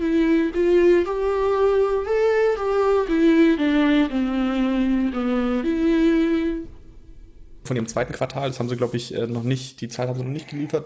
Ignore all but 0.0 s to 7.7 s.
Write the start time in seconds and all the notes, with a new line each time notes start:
0.00 E4
0.54 F4
1.05 G4
2.05 A4
2.56 G4
3.08 E4
3.58 D4
4.09 C4
5.13 B3
5.63 E4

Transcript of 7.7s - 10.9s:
von ihrem zweiten Quartal. Das haben sie, glaube ich, äh, noch nicht, die Zahlen haben sie noch nicht geliefert,